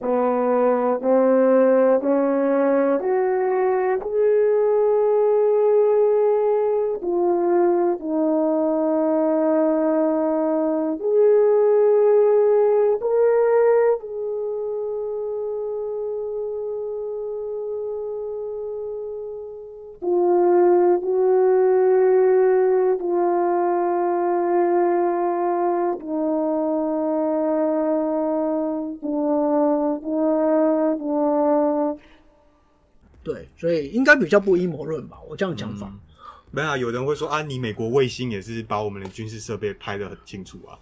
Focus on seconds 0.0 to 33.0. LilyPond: \new Staff \with { instrumentName = "horn" } { \time 4/4 \tempo 4 = 60 b4 c'4 cis'4 fis'4 | gis'2. f'4 | dis'2. gis'4~ | gis'4 ais'4 gis'2~ |
gis'1 | f'4 fis'2 f'4~ | f'2 dis'2~ | dis'4 d'4 dis'4 d'4 | }